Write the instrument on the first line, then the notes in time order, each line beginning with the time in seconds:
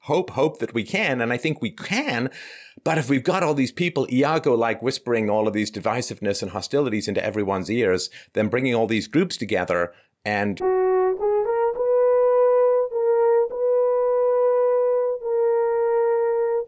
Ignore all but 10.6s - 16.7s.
horn
10.60 F#4
11.19 G#4
11.45 A#4
11.75 B4
12.91 A#4
13.50 B4
15.21 A#4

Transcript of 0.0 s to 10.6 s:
hope, hope that we can, and I think we can, but if we've got all these people, Iago like whispering all of these divisiveness and hostilities into everyone's ears, then bringing all these groups together and